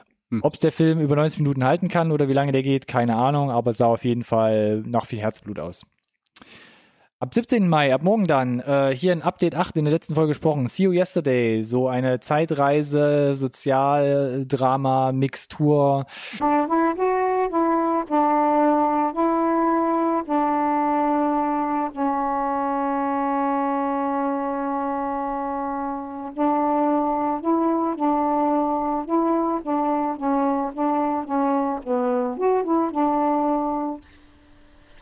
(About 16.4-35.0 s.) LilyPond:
\new Staff \with { instrumentName = "saxophone" } { \time 4/4 \tempo 4 = 109 d'8 e'8 fis'4 e'4 d'4~ | d'4 e'2 d'4~ | d'2 cis'2~ | cis'1~ |
cis'2 d'2 | e'4 d'2 e'4 | d'4 cis'4 d'4 cis'4 | b4 fis'8 e'8 d'2 | }